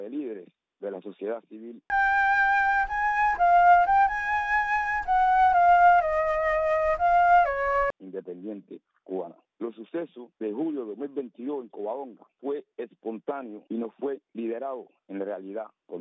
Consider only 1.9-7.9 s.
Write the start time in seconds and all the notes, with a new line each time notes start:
1.90 G5
2.88 G#5
3.37 F5
3.86 G5
4.07 G#5
5.05 F#5
5.53 F5
6.01 D#5
6.98 F5
7.45 C#5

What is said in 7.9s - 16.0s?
independiente cubana. Los sucesos de julio de 2022 en Covadonga fue espontáneo y no fue liderado en realidad por